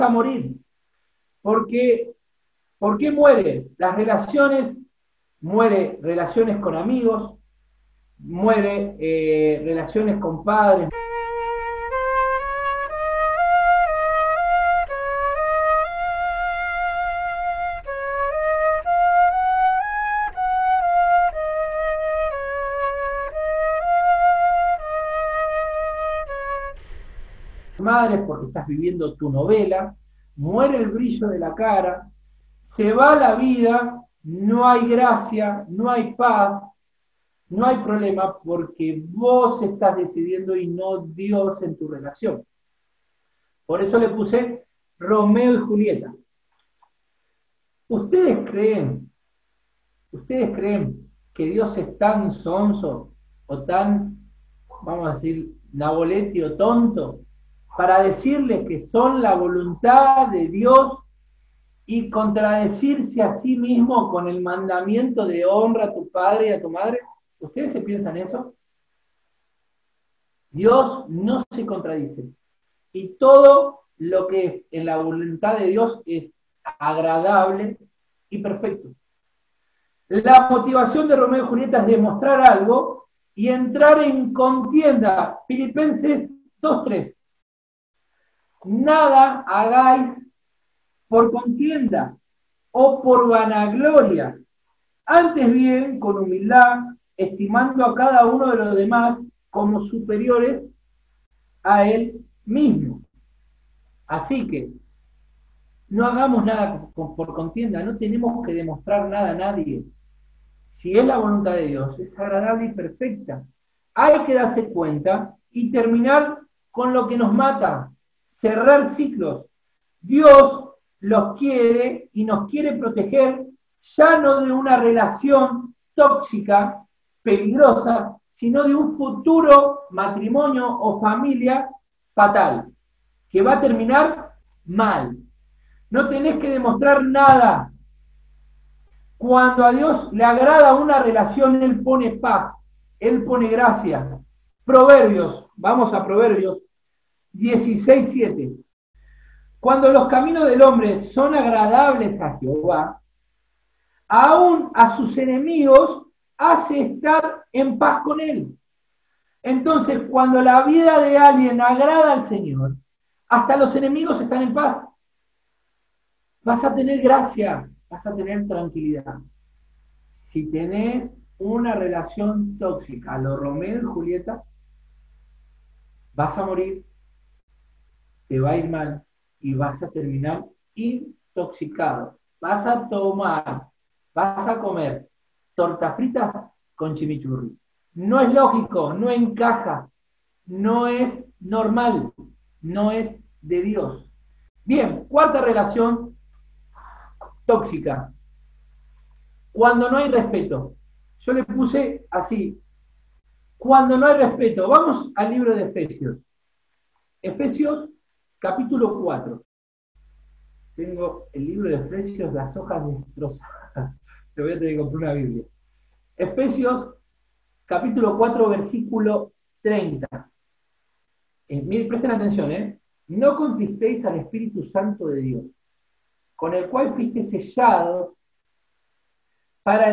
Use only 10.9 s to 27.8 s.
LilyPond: \new Staff \with { instrumentName = "flute" } { \time 4/4 \tempo 4 = 121 ais'2 c''4 cis''4 | dis''4 f''4 dis''4 f''4 | cis''4 dis''4 f''2~ | f''2 cis''4 dis''4 |
f''4 fis''4 gis''4 fis''4 | f''4 dis''2 cis''4~ | cis''4 dis''4 f''2 | dis''2. cis''4 | }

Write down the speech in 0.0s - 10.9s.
a morir. Porque ¿Por qué muere? Las relaciones, muere relaciones con amigos, muere eh, relaciones con padres,